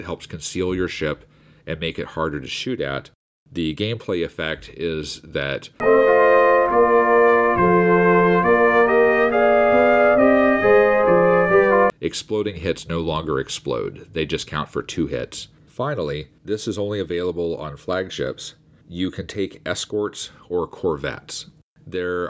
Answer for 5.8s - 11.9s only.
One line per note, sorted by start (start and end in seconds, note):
5.80 6.69 A3
5.80 6.06 C4
5.80 6.69 C5
5.80 6.67 D#5
6.06 8.86 F4
6.69 7.56 A#3
6.69 7.57 A#4
6.69 7.56 D5
7.56 8.42 F3
7.56 8.43 A4
7.56 8.43 C5
8.42 9.72 A#3
8.42 9.30 A#4
8.42 8.87 D5
8.86 9.29 G4
8.86 9.30 D#5
9.30 10.17 G#4
9.30 10.62 D5
9.30 10.17 F5
9.72 10.15 B3
10.15 10.59 C4
10.15 10.61 G4
10.15 11.04 D#5
10.61 11.06 G#3
10.61 11.48 G#4
10.61 11.49 C5
11.06 11.49 F3
11.06 11.90 D5
11.49 11.90 G3
11.49 11.70 G4
11.49 11.90 B4
11.70 11.90 F4